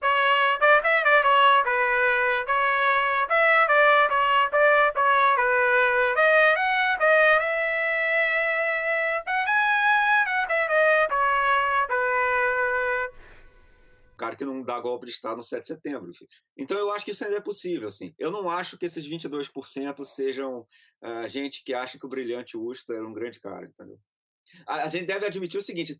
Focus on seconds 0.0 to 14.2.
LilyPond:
\new Staff \with { instrumentName = "trumpet" } { \time 4/4 \tempo 4 = 146 cis''4. d''8 e''8 d''8 cis''4 | b'2 cis''2 | e''4 d''4 cis''4 d''4 | cis''4 b'2 dis''4 |
fis''4 dis''4 e''2~ | e''2~ e''8 fis''8 gis''4~ | gis''4 fis''8 e''8 dis''4 cis''4~ | cis''4 b'2. | }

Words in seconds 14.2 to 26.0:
cara que não dá golpe de Estado no 7 de setembro. Enfim. Então eu acho que isso ainda é possível. Assim. Eu não acho que esses 22% sejam uh, gente que acha que o brilhante Usta era um grande cara, entendeu? A, a, gente deve admitir o seguinte: